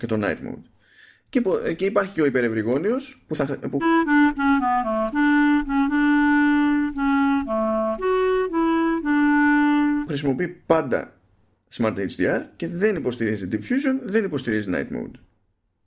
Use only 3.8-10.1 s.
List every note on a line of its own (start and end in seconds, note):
3.80 4.05 E4
4.05 4.31 D4
4.36 4.60 C#4
4.60 4.83 B3
4.83 5.09 A3
5.12 5.64 D4
5.65 5.88 C#4
5.88 6.93 D4
6.93 7.45 C#4
7.45 7.97 A3
7.98 8.49 F#4
8.49 9.01 E4
9.01 10.06 D4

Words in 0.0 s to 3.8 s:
και το Night Mode και, και υπάρχει και ο υπερευρυγόνιος που, θα, που